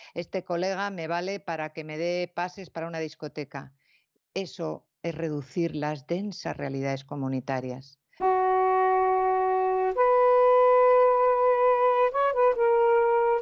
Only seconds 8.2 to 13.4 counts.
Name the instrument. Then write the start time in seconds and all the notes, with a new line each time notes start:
saxophone
8.20 F#4
9.95 B4
12.11 C#5
12.33 B4
12.55 A#4